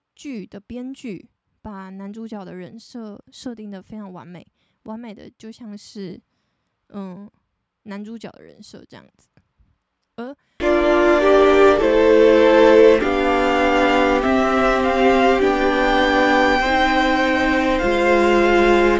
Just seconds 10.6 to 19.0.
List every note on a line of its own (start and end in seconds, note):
10.60 11.80 A#3
10.60 11.80 D4
10.60 11.20 F4
10.60 11.81 D5
11.20 11.78 G4
11.78 13.00 A3
11.78 13.00 E4
11.78 12.98 A4
11.78 13.01 C5
12.99 14.23 B3
12.99 14.20 D4
12.99 16.59 G4
12.99 14.20 F5
14.20 15.40 C4
14.20 15.42 C4
14.20 14.82 E5
14.82 15.41 F5
15.40 16.60 B3
15.40 16.60 D4
15.40 17.78 G5
16.59 17.80 C4
16.59 17.81 D#4
16.59 18.99 C5
17.78 19.00 G#3
17.78 19.00 F4
17.78 18.98 F5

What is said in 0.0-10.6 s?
剧的编剧把男主角的人设设定得非常完美，完美的就像是嗯男主角的人设这样子。而